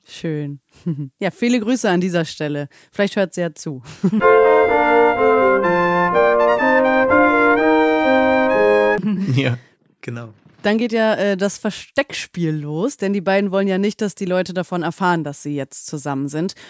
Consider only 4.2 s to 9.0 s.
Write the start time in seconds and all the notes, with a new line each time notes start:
4.20 A3 F4 C5 F5
4.44 D#4
4.67 A#3 D4 A#4
5.15 A3 C4 C5
5.40 G3
5.62 F3 F4 A5
6.12 A#3 D5 G5
6.38 A5
6.47 A#5
6.57 C4 D#4 C5 A5
6.83 G5
7.09 D4 F4 F5
7.29 A#4
7.56 D#4 G5
8.01 C4 C5
8.49 G#3 G#5